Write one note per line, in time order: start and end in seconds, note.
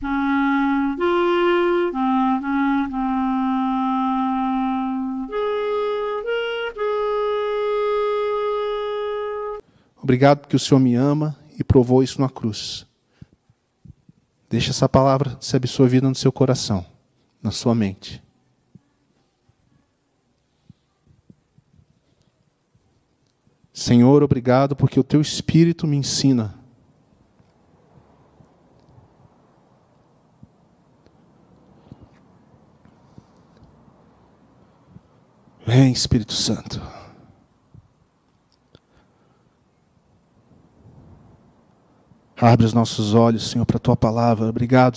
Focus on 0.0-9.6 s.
0.02 0.97 C#4
0.97 1.92 F4
1.92 2.40 C4
2.40 2.88 C#4
2.89 5.28 C4
5.28 6.23 G#4
6.23 6.71 A#4
6.75 9.60 G#4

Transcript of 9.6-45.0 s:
obrigado porque o Senhor me ama e provou isso na cruz. Deixe essa palavra ser absorvida no seu coração, na sua mente. Senhor, obrigado porque o teu espírito me ensina. Vem, Espírito Santo. Abre os nossos olhos, Senhor, para a tua palavra. Obrigado,